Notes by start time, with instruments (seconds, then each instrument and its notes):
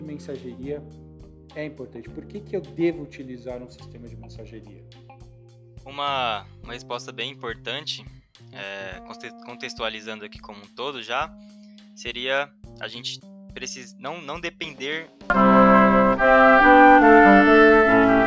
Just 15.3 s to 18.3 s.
15.30 bassoon C3, clarinet G3, oboe E4, flute C5
16.16 clarinet C4, bassoon C4, oboe G4, flute E5
16.58 bassoon B3, clarinet D4, flute G5
16.99 bassoon A3, oboe A4, flute F5
17.24 bassoon G3
17.45 bassoon A3, flute E5
17.84 bassoon A2, clarinet C#4
18.07 oboe G4